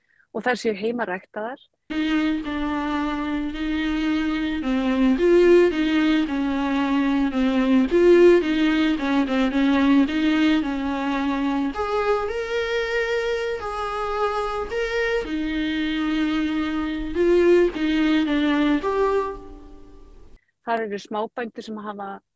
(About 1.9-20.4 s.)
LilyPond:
\new Staff \with { instrumentName = "viola" } { \time 4/4 \tempo 4 = 110 dis'4 d'2 dis'4~ | dis'4 c'4 f'4 dis'4 | cis'2 c'4 f'4 | dis'4 cis'8 c'8 cis'4 dis'4 |
cis'2 gis'4 ais'4~ | ais'4. gis'2 ais'8~ | ais'8 dis'2.~ dis'8 | f'4 dis'4 d'4 g'4 | }